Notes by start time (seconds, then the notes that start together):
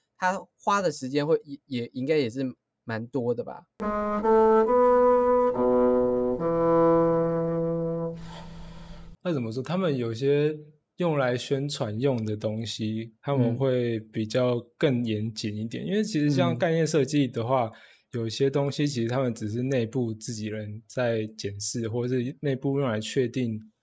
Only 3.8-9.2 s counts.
3.80 G#3
4.22 A3
4.65 B3
5.53 B2
6.38 E3